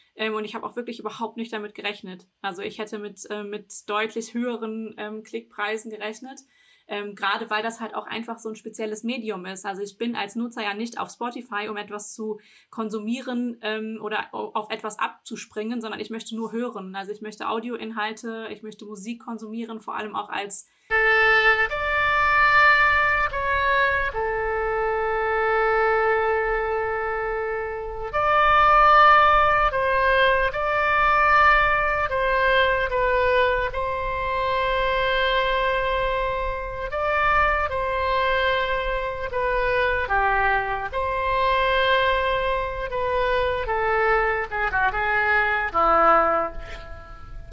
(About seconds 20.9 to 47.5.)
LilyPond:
\new Staff \with { instrumentName = "oboe" } { \time 4/4 \tempo 4 = 75 a'4 d''2 cis''4 | a'1~ | a'4 d''2 c''4 | d''2 c''4 b'4 |
c''1 | d''4 c''2 b'4 | g'4 c''2~ c''8 b'8~ | b'8 a'4 gis'16 fis'16 gis'4 e'4 | }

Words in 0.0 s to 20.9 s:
Ähm, und ich habe auch wirklich überhaupt nicht damit gerechnet. Also ich hätte mit, äh, mit deutlich höheren ähm, Klickpreisen gerechnet. Ähm, Gerade weil das halt auch einfach so ein spezielles Medium ist. Also ich bin als Nutzer ja nicht auf Spotify, um etwas zu konsumieren ähm, oder auf etwas abzuspringen, sondern ich möchte nur hören. Also ich möchte Audioinhalte, ich möchte Musik konsumieren, vor allem auch als